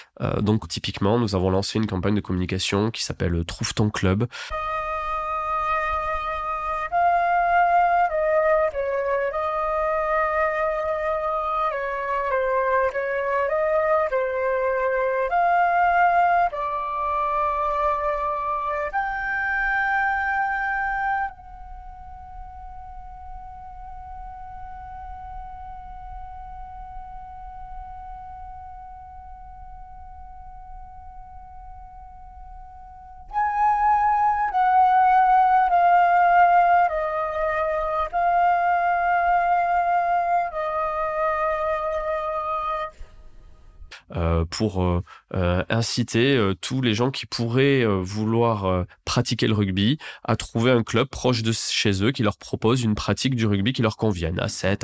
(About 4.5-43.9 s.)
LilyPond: \new Staff \with { instrumentName = "flute" } { \time 4/4 \tempo 4 = 50 dis''2 f''4 dis''8 cis''8 | dis''2 cis''8 c''8 cis''8 dis''8 | c''4 f''4 d''2 | g''2 fis''2~ |
fis''1~ | fis''1 | gis''4 fis''4 f''4 dis''4 | f''2 dis''2 | }